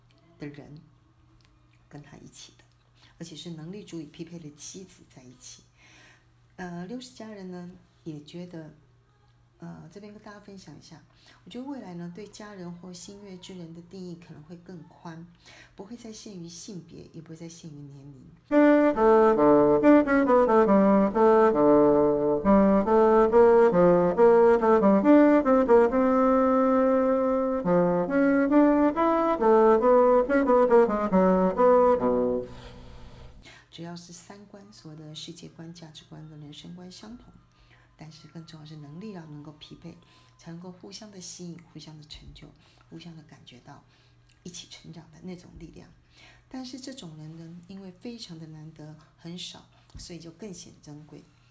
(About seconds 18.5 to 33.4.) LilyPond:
\new Staff \with { instrumentName = "bassoon" } { \time 4/4 \tempo 4 = 138 d'4 a4 d4 d'8 cis'8 | b8 a8 g4 a4 d4~ | d4 g4 a4 ais4 | f4 ais4 a8 g8 d'4 |
c'8 ais8 c'2.~ | c'4 f4 cis'4 d'4 | e'4 a4 b4 cis'8 b8 | ais8 gis8 fis4 b4 b,4 | }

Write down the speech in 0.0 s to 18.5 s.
的人跟他一起的，而且是能力足以匹配的妻子在一起。呃，六十家人呢也觉得。呃，这边跟大家分享一下，我觉得未来呢，对家人或心悦之人的定义可能会更宽，不会再限于性别，也不会再限于年龄，